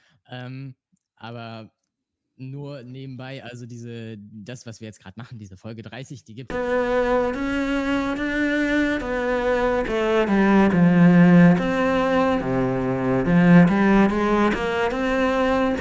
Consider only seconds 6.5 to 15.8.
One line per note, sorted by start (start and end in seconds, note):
6.50 7.34 B3
7.34 8.17 C#4
8.17 9.00 D4
9.00 9.85 B3
9.87 10.27 A3
10.27 10.69 G3
10.72 11.57 F3
11.58 12.40 C4
12.40 13.25 C3
13.25 13.67 F3
13.68 14.09 G3
14.09 14.52 G#3
14.54 14.90 A#3
14.90 15.75 C4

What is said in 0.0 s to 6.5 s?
Ähm, aber nur nebenbei, also diese, das, was wir jetzt gerade machen, diese Folge 30, die gibt